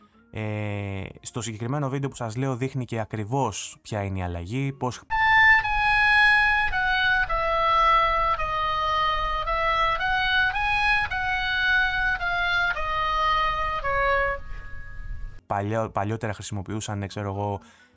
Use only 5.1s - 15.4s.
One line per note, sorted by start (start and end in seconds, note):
5.10 5.63 A5
5.63 6.72 G#5
6.72 7.26 F#5
7.28 8.37 E5
8.37 9.45 D#5
9.45 9.98 E5
9.98 10.53 F#5
10.53 11.08 G#5
11.10 12.19 F#5
12.19 12.74 F5
12.75 13.82 D#5
13.82 14.37 C#5